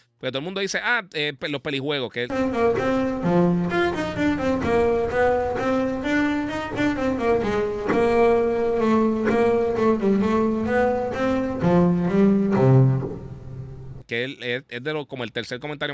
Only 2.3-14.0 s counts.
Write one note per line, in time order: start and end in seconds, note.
2.30 2.52 C4
2.52 2.75 A#3
2.78 3.23 C4
3.23 3.69 F3
3.70 3.93 F4
3.93 4.16 D#4
4.16 4.38 D4
4.38 4.61 C4
4.63 5.09 A#3
5.09 5.56 B3
5.58 6.03 C4
6.03 6.48 D4
6.48 6.72 D#4
6.76 6.96 D4
6.96 7.18 C4
7.18 7.41 A#3
7.42 7.89 G#3
7.92 8.80 A#3
8.80 9.26 A3
9.29 9.75 A#3
9.76 10.00 A3
10.00 10.21 G3
10.21 10.66 A3
10.66 11.12 B3
11.14 11.60 C4
11.62 12.08 F3
12.08 12.54 G3
12.55 13.02 C3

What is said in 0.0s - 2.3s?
Pero todo el mundo dice, ah, los pelijuegos, que,